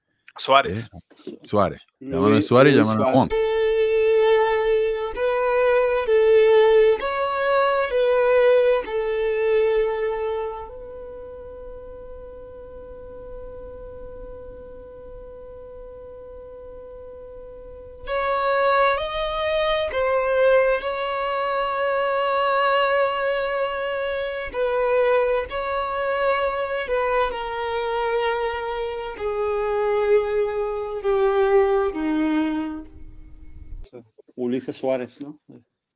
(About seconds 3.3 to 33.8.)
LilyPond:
\new Staff \with { instrumentName = "violin" } { \time 4/4 \tempo 4 = 65 a'2 b'4 a'4 | cis''4 b'4 a'2 | b'1~ | b'1 |
cis''4 dis''4 c''4 cis''4~ | cis''2. b'4 | cis''4. b'8 ais'2 | gis'2 g'4 dis'4 | }